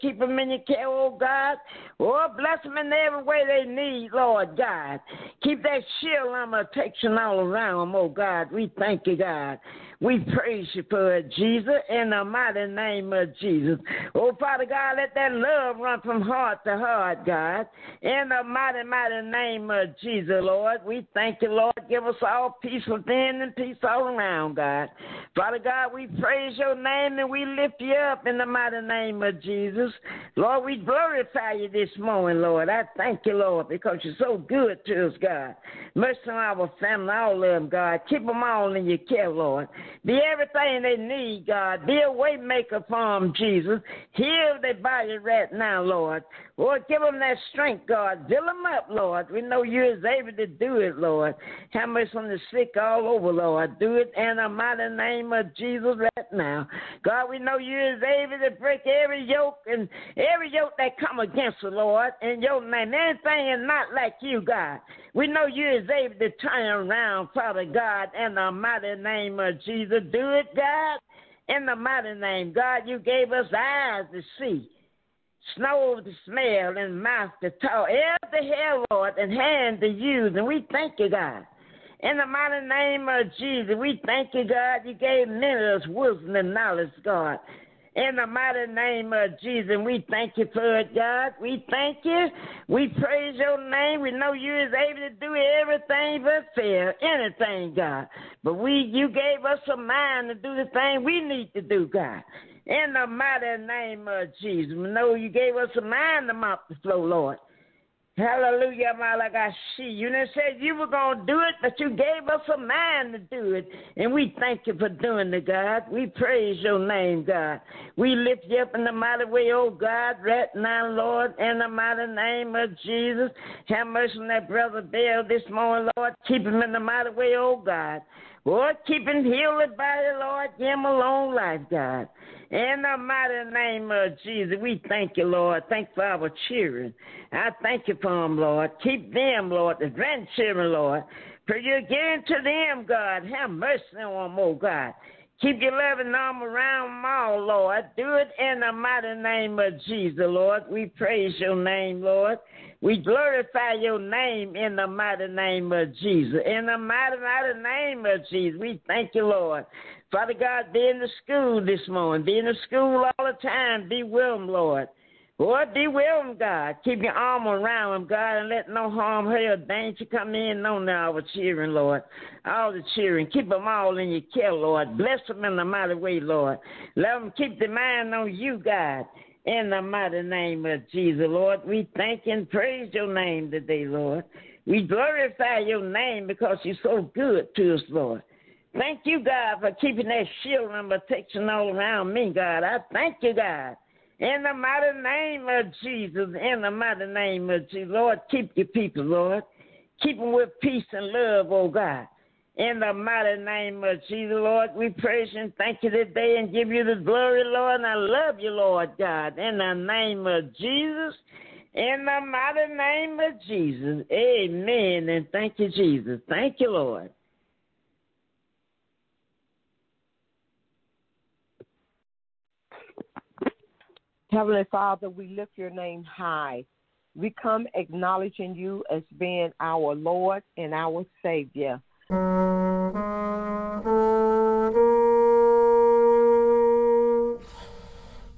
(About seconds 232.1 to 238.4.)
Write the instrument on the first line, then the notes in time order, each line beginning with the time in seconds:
bassoon
232.10 F#3
232.93 G#3
233.83 A3
234.72 A#3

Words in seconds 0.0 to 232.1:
Keep them in your care, oh God. Oh, bless them in every way they need, Lord God. Keep that shield armor protection all around them, oh God. We thank you, God. We praise you for it, Jesus, in the mighty name of Jesus. Oh, Father God, let that love run from heart to heart, God. In the mighty, mighty name of Jesus, Lord. We thank you, Lord. Give us all peace within and peace all around, God. Father God, we praise your name and we lift you up in the mighty name of Jesus. Lord, we glorify you this morning, Lord. I thank you, Lord, because you're so good to us, God. Mercy on our family, all of them, God. Keep them all in your care, Lord. Be everything they need, God. Be a way maker for them, Jesus. Heal their body right now, Lord. Lord, give them that strength, God. Fill them up, Lord. We know you is able to do it, Lord. Have mercy on the sick all over, Lord. Do it in the mighty name of Jesus right now. God, we know you is able to break every yoke and every yoke that come against the Lord, in your name. Anything is not like you, God. We know you is able to turn around, Father God, in the mighty name of Jesus. Do it, God. In the mighty name, God, you gave us eyes to see snow to smell and mouth to talk, ear to hear, Lord, and hand to use. And we thank you, God. In the mighty name of Jesus, we thank you, God. You gave many of us wisdom and knowledge, God. In the mighty name of Jesus, and we thank you for it, God. We thank you. We praise your name. We know you is able to do everything but fail, anything, God. But we, you gave us a mind to do the thing we need to do, God. In the mighty name of Jesus. We know you gave us a mind to mop the floor, Lord. Hallelujah, Malagashi. You didn't you were going to do it, but you gave us a mind to do it. And we thank you for doing it, God. We praise your name, God. We lift you up in the mighty way, oh God, right now, Lord, in the mighty name of Jesus. Have mercy on that brother Bill this morning, Lord. Keep him in the mighty way, oh God. Lord, keep him healed by the Lord. Give him a long life, God. In the mighty name of Jesus, we thank you, Lord. Thank you for our children. I thank you for them, Lord. Keep them, Lord, the grandchildren, Lord. For you give to them, God. Have mercy on them, oh God. Keep your loving arm around them all, Lord. Do it in the mighty name of Jesus, Lord. We praise your name, Lord. We glorify your name in the mighty name of Jesus. In the mighty, mighty name of Jesus, we thank you, Lord. Father God, be in the school this morning. Be in the school all the time. Be with them, Lord. Lord, be with them, God. Keep your arm around them, God, and let no harm, hurt, or danger come in on our children, Lord. All the children, keep them all in your care, Lord. Bless them in the mighty way, Lord. Let them keep their mind on you, God. In the mighty name of Jesus, Lord, we thank and praise your name today, Lord. We glorify your name because you're so good to us, Lord. Thank you, God, for keeping that shield and protection all around me, God. I thank you, God. In the mighty name of Jesus, in the mighty name of Jesus, Lord, keep your people, Lord. Keep them with peace and love, oh God. In the mighty name of Jesus, Lord, we praise you and thank you today and give you the glory, Lord. And I love you, Lord God. In the name of Jesus, in the mighty name of Jesus, amen. And thank you, Jesus. Thank you, Lord. Heavenly Father, we lift your name high. We come acknowledging you as being our Lord and our Savior.